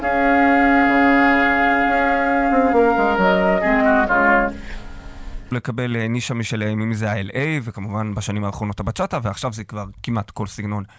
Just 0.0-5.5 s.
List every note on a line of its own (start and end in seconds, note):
0.00 0.87 C#4
0.00 3.62 C#4
0.00 2.75 G#4
0.00 3.18 F5
0.87 1.86 C#3
1.87 2.50 C#4
2.50 2.72 C4
2.72 2.94 A#3
2.72 3.61 A#4
2.97 3.17 G#3
3.17 3.61 F#3
3.17 4.07 D#5
3.61 4.08 G#3
3.61 4.05 C4
3.61 3.83 G#4
3.84 4.06 F#4
4.05 4.51 C#3
4.05 4.49 G#3
4.05 4.51 F4
4.05 4.50 C#5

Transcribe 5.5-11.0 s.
לקבל אה, נישה משלהם, אם זה ה-LA, וכמובן בשנים האחרונות הבצ'אטה, ועכשיו זה כבר כמעט כל סגנון,